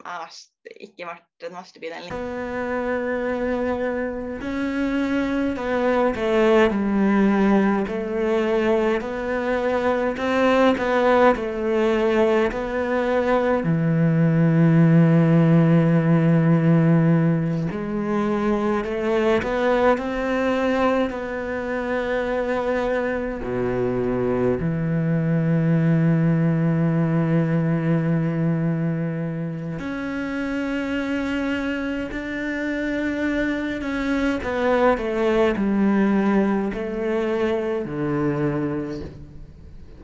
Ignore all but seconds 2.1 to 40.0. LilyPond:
\new Staff \with { instrumentName = "cello" } { \time 4/4 \tempo 4 = 52 b2 cis'4 b8 a8 | g4 a4 b4 c'8 b8 | a4 b4 e2~ | e4. gis4 a8 b8 c'8~ |
c'8 b2 b,4 e8~ | e1 | cis'2 d'4. cis'8 | b8 a8 g4 a4 d4 | }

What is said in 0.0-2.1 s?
er verst, ikke vært den verste bydelen